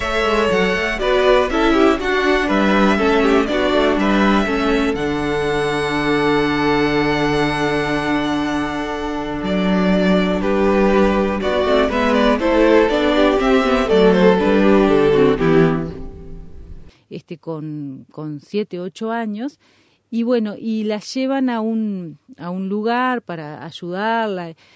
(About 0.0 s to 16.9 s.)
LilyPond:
<<
  \new Staff \with { instrumentName = "violin" } { \time 4/4 \tempo 4 = 121 e''4 fis''4 d''4 e''4 | fis''4 e''2 d''4 | e''2 fis''2~ | fis''1~ |
fis''2. d''4~ | d''4 b'2 d''4 | e''8 d''8 c''4 d''4 e''4 | d''8 c''8 b'4 a'4 g'4 | }
  \new Staff \with { instrumentName = "violin" } { \time 4/4 cis''2 b'4 a'8 g'8 | fis'4 b'4 a'8 g'8 fis'4 | b'4 a'2.~ | a'1~ |
a'1~ | a'4 g'2 fis'4 | b'4 a'4. g'4. | a'4. g'4 fis'8 e'4 | }
  \new Staff \with { instrumentName = "viola" } { \time 4/4 a'2 fis'4 e'4 | d'2 cis'4 d'4~ | d'4 cis'4 d'2~ | d'1~ |
d'1~ | d'2.~ d'8 c'8 | b4 e'4 d'4 c'8 b8 | a4 d'4. c'8 b4 | }
  \new Staff \with { instrumentName = "cello" } { \time 4/4 a8 gis8 fis8 a8 b4 cis'4 | d'4 g4 a4 b8 a8 | g4 a4 d2~ | d1~ |
d2. fis4~ | fis4 g2 b8 a8 | gis4 a4 b4 c'4 | fis4 g4 d4 e4 | }
>>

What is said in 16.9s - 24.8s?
este, con, con siete, ocho años y bueno, y la llevan a un, a un lugar para ayudarla